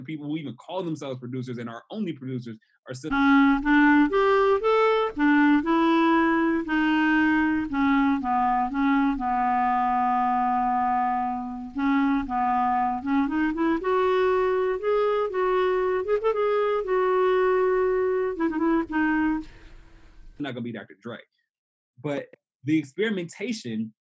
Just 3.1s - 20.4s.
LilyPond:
\new Staff \with { instrumentName = "clarinet" } { \time 4/4 \tempo 4 = 118 cis'4 d'4 g'4 a'4 | d'4 e'2 dis'4~ | dis'4 cis'4 b4 cis'4 | b1~ |
b4 cis'4 b4. cis'8 | dis'8 e'8 fis'2 gis'4 | fis'4. gis'16 a'16 gis'4 fis'4~ | fis'2 e'16 dis'16 e'8 dis'4 | }